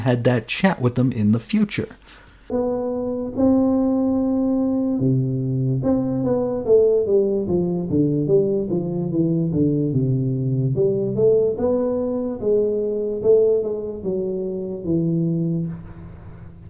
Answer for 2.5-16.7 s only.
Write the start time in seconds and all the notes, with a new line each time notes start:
2.50 B3
3.36 C4
4.99 C3
5.83 C4
6.23 B3
6.65 A3
7.06 G3
7.47 F3
7.89 D3
8.26 G3
8.70 F3
9.11 E3
9.52 D3
9.92 C3
10.75 G3
11.15 A3
11.57 B3
12.40 G#3
13.22 A3
13.63 G#3
14.03 F#3
14.84 E3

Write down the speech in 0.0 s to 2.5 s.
had that chat with them in the future.